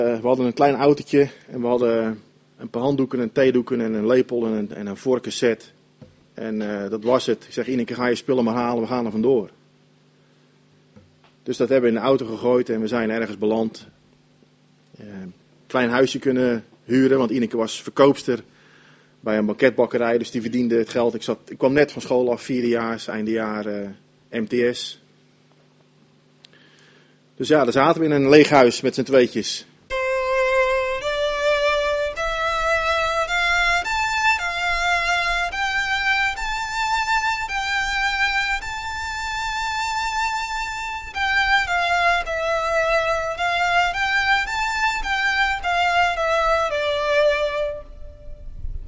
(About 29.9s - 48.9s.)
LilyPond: \new Staff \with { instrumentName = "violin" } { \time 4/4 \tempo 4 = 107 c''2 d''2 | e''2 f''4 a''4 | f''2 g''4. a''8~ | a''4. g''2 a''8~ |
a''1 | g''4 f''4 e''2 | f''4 g''4 a''4 g''4 | f''4 e''4 d''2 | }